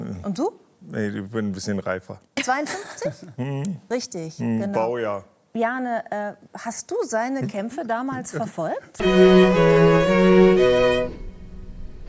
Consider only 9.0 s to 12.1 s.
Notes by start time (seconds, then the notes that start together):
9.00 F#3 F#4 B4 D#5
9.51 E3 G#4 C#5
10.03 F#3 F#4 A#4
10.56 B2 B4 D#5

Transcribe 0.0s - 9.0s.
Und du? Nee, ich bin ein bisschen reifer. 52? Richtig, Hm, genau. Baujahr. Bjane, äh, hast du seine Kämpfe damals verfolgt?